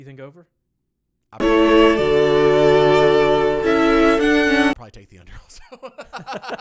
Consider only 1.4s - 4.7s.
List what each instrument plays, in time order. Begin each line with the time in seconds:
1.40 cello A3, viola E4, violin A4 C#5
1.96 cello D3, viola F#4, violin D5
3.63 cello C#4, viola E4, violin E5
4.18 cello D4, viola D4, violin F#5
4.46 viola C#4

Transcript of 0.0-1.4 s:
think over? I'll